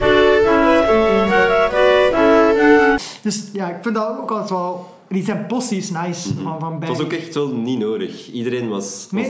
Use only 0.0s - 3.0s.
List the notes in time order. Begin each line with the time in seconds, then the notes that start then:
0.00 D4 F#4 A4 D5
0.44 C#4 E4 E5
0.62 B4
0.85 A3 A4 C#5
1.06 G3
1.26 F#3 A#4 F#5
1.48 E5
1.67 B3 F#4 B4 D5
2.11 C#4 E4 A4 E5
2.55 D4 F#5
2.77 C#4